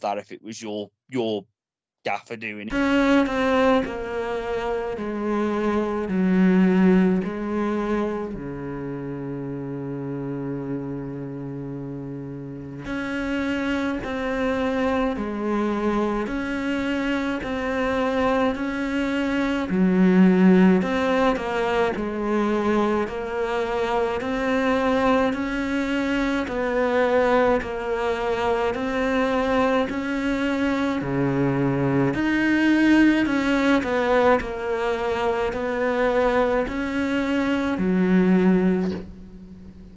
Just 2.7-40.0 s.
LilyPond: \new Staff \with { instrumentName = "cello" } { \time 4/4 \tempo 4 = 53 cis'8 c'8 ais4 gis4 fis4 | gis4 cis2.~ | cis4 cis'4 c'4 gis4 | cis'4 c'4 cis'4 fis4 |
c'8 ais8 gis4 ais4 c'4 | cis'4 b4 ais4 c'4 | cis'4 cis4 dis'4 cis'8 b8 | ais4 b4 cis'4 fis4 | }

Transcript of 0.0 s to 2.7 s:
that if it was your your gaffer doing